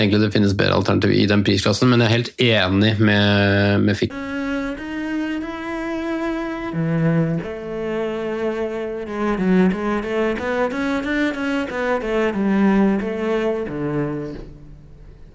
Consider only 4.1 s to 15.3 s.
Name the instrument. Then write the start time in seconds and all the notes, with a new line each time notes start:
cello
4.10 C#4
4.77 D#4
5.41 E4
6.73 E3
7.43 A3
9.07 G#3
9.37 F#3
9.72 G#3
10.03 A3
10.39 B3
10.71 C#4
11.03 D4
11.34 C#4
11.70 B3
12.01 A3
12.33 G3
13.00 A3
13.68 D3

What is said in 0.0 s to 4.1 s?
egentlig det finnes bedre alternativ i den prisklassen, men jeg er helt enig med, med